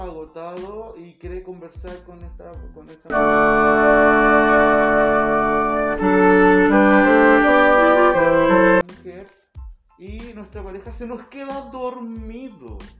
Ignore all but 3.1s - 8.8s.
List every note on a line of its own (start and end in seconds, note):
3.10 6.00 D3
3.10 5.96 A3
3.10 5.96 F#4
3.10 5.97 D5
5.98 6.67 F#3
5.98 7.77 D4
5.98 6.69 A4
5.98 6.71 A4
6.67 7.03 G3
6.67 8.48 G4
6.67 7.04 B4
7.04 7.40 A3
7.04 7.40 C5
7.43 8.14 B3
7.43 8.13 D5
7.77 7.94 E4
7.94 8.12 F4
8.13 8.48 E3
8.13 8.81 E4
8.13 8.81 C5
8.48 8.81 F#3
8.48 8.81 A4